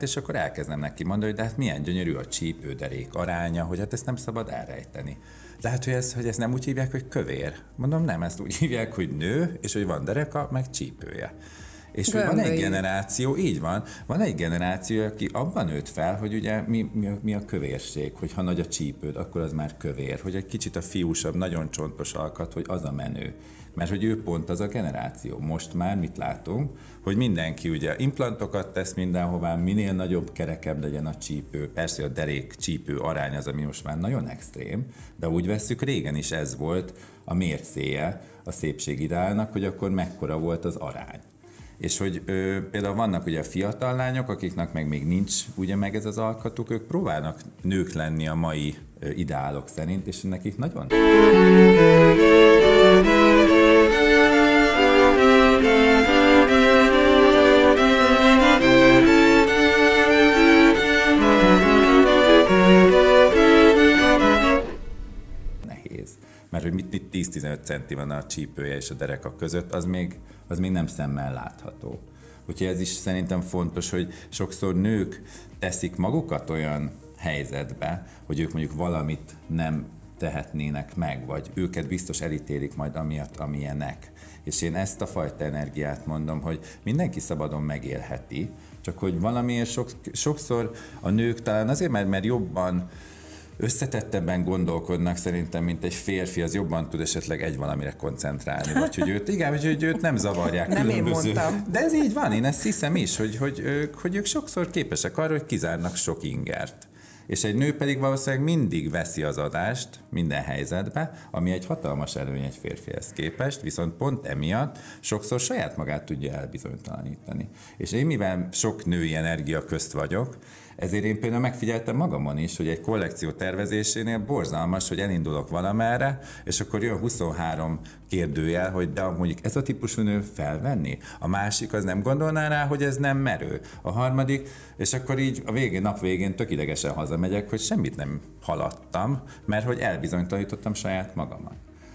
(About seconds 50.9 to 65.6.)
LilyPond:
<<
  \new Staff \with { instrumentName = "violin" } { \time 4/4 \tempo 4 = 140 a'2 b'4 cis''4 | d''4 e''8. d''16 cis''4 fis''4 | f''2 e''4 f''4~ | f''4 e''4 d''2 |
e''4. f''8 g''4 a''4 | fis''4. g''4. fis''4 | e''2 d''4 cis''4 | d''4 e''4 fis''4 e''4 | }
  \new Staff \with { instrumentName = "violin" } { \time 4/4 e'4 fis'8 a'4 gis'8 a'4~ | a'4 b'4 a'2~ | a'4 g'2 a'4 | g'1~ |
g'4 c''8 b'8 c''4 a'4~ | a'1 | b'4 fis'4. gis'8 ais'4 | b'4 a'4. d''8 b'8 cis''8 | }
  \new Staff \with { instrumentName = "viola" } { \time 4/4 cis'2 e'2 | fis'4 e'2 d'4~ | d'2 c'2 | d'4 c'4 d'2 |
c'8 b8 c'8 d'8 e'2 | d'2 e'4 d'4~ | d'4 cis'4 d'8 e'8 fis'4~ | fis'4 e'4 d'4. cis'8 | }
  \new Staff \with { instrumentName = "cello" } { \time 4/4 a8 gis8 fis4 e4 a4 | gis8 fis8 gis4 a4 d'4~ | d'4 b4 c'4 a4 | b4 c'2 b4 |
c'2 c4 cis'4 | d'2 cis'4 d'4 | gis8 fis8 gis8 ais8 b4 fis4 | b4 cis'4 d'8 b8 gis8 ais8 | }
>>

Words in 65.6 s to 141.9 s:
nehéz. Mert hogy mit, mit 10-15 centi van a csípője és a dereka között, az még, az még nem szemmel látható. Úgyhogy ez is szerintem fontos, hogy sokszor nők teszik magukat olyan helyzetbe, hogy ők mondjuk valamit nem tehetnének meg, vagy őket biztos elítélik majd amiatt, amilyenek. És én ezt a fajta energiát mondom, hogy mindenki szabadon megélheti, csak hogy valamiért sok, sokszor a nők talán azért, mert, mert jobban összetettebben gondolkodnak szerintem, mint egy férfi, az jobban tud esetleg egy valamire koncentrálni, vagy hogy őt, igen, hogy, hogy őt nem zavarják nem különböző. Én mondtam. De ez így van, én ezt hiszem is, hogy, hogy, ők, hogy ők sokszor képesek arra, hogy kizárnak sok ingert és egy nő pedig valószínűleg mindig veszi az adást minden helyzetbe, ami egy hatalmas előny egy férfihez képest, viszont pont emiatt sokszor saját magát tudja elbizonytalanítani. És én mivel sok női energia közt vagyok, ezért én például megfigyeltem magamon is, hogy egy kollekció tervezésénél borzalmas, hogy elindulok valamerre, és akkor jön 23 kérdőjel, hogy de mondjuk ez a típusú nő felvenni. A másik az nem gondolná rá, hogy ez nem merő. A harmadik, és akkor így a végén, nap végén tök idegesen hazamegyek, hogy semmit nem haladtam, mert hogy elbizonytalanítottam saját magamat.